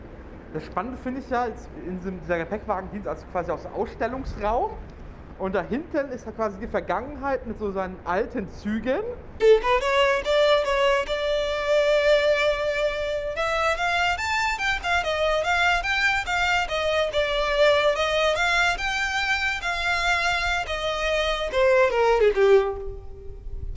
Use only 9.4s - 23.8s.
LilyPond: \new Staff \with { instrumentName = "violin" } { \time 4/4 \tempo 4 = 144 a'8 b'8 cis''4 d''4 cis''4 | d''1~ | d''4. e''4 f''4 a''8~ | a''8 g''8 f''8 dis''4 f''4 g''8~ |
g''8 f''4 dis''4 d''4.~ | d''8 dis''4 f''4 g''4.~ | g''8 f''2~ f''8 dis''4~ | dis''4 c''4 ais'8. gis'16 g'4 | }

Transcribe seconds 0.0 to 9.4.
Das Spannende finde ich ja, in diesem, dieser Gepäckwagen dient also quasi als Ausstellungsraum. Und da hinten ist ja quasi die Vergangenheit mit so seinen alten Zügen.